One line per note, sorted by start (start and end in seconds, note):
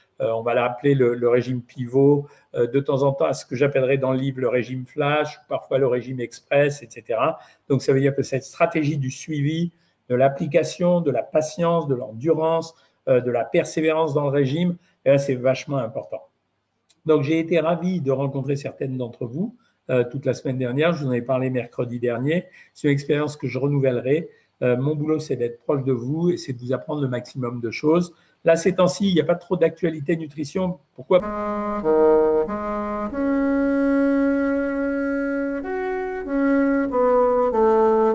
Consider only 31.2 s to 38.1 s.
31.20 31.82 G#3
31.82 32.45 D#3
32.46 33.09 G#3
33.10 35.62 C#4
35.62 36.25 F#4
36.25 36.88 C#4
36.90 37.51 B3
37.51 38.14 A3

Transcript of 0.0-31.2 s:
on va l'appeler le, le, régime pivot, de temps en temps à ce que j'appellerais dans le livre le régime flash, parfois le régime express, etc. Donc ça veut dire que cette stratégie du suivi, de l'application, de la patience, de l'endurance, de la persévérance dans le régime, eh c'est vachement important. Donc j'ai été ravi de rencontrer certaines d'entre vous euh, toute la semaine dernière. Je vous en ai parlé mercredi dernier. C'est une expérience que je renouvellerai. Euh, mon boulot, c'est d'être proche de vous et c'est de vous apprendre le maximum de choses. Là, ces temps-ci, il n'y a pas trop d'actualité nutrition. Pourquoi?